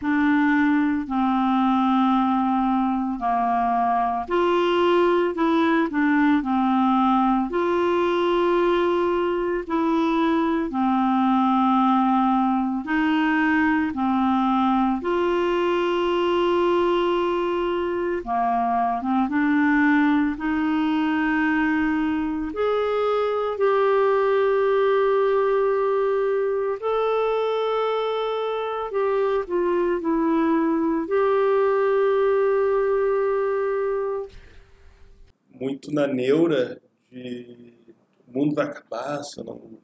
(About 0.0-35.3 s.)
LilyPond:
\new Staff \with { instrumentName = "clarinet" } { \time 4/4 \tempo 4 = 56 d'4 c'2 ais4 | f'4 e'8 d'8 c'4 f'4~ | f'4 e'4 c'2 | dis'4 c'4 f'2~ |
f'4 ais8. c'16 d'4 dis'4~ | dis'4 gis'4 g'2~ | g'4 a'2 g'8 f'8 | e'4 g'2. | }